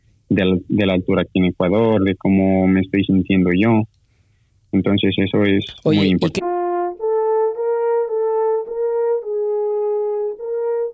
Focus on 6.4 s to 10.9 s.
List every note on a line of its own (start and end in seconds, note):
6.40 6.97 F4
6.99 7.55 A4
7.55 8.08 A#4
8.08 8.65 A4
8.67 9.22 A#4
9.22 10.35 G#4
10.39 10.93 A#4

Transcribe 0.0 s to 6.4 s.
de la, de la altura aquí en Ecuador, de cómo me estoy sintiendo yo. Entonces eso es muy importante.